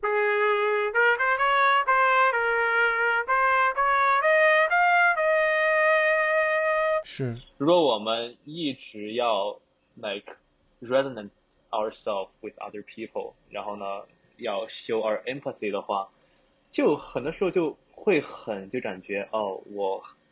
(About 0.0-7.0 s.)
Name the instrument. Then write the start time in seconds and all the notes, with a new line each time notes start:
trumpet
0.03 G#4
0.93 A#4
1.18 C5
1.37 C#5
1.86 C5
2.32 A#4
3.27 C5
3.75 C#5
4.21 D#5
4.70 F5
5.16 D#5